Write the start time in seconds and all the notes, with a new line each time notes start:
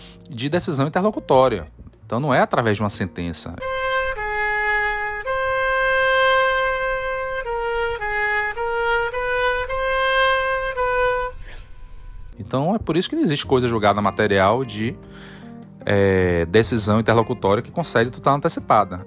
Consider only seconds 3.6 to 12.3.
3.60 C5
4.16 G#4
5.25 C5
7.44 A#4
7.99 G#4
8.56 A#4
9.12 B4
9.68 C5
10.75 B4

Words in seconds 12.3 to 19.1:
Então é por isso que não existe coisa julgada material de é, decisão interlocutória que concede tutela antecipada.